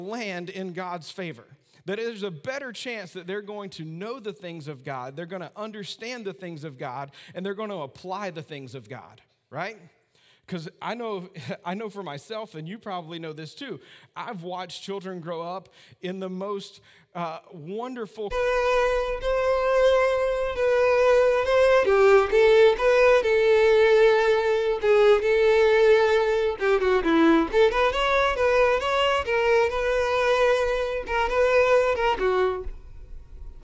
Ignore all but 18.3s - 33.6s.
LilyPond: \new Staff \with { instrumentName = "violin" } { \time 4/4 \tempo 4 = 134 b'2 c''2~ | c''4 b'2 c''4 | g'4 a'4 b'4 a'4~ | a'2~ a'8 gis'4 a'8~ |
a'2~ a'8 g'8 fis'8 e'8~ | e'8 a'8 b'8 cis''4 b'4 cis''8~ | cis''8 ais'4 b'2~ b'8~ | b'8 ais'8 b'4. ais'8 fis'4 | }